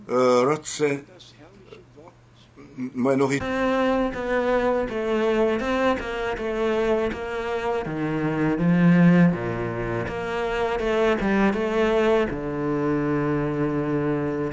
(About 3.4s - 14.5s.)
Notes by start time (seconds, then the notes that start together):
3.40 C4
4.14 B3
4.89 A3
5.60 C4
5.99 A#3
6.37 A3
7.12 A#3
7.85 D#3
8.58 F3
9.32 A#2
10.07 A#3
10.79 A3
11.20 G3
11.53 A3
12.30 D3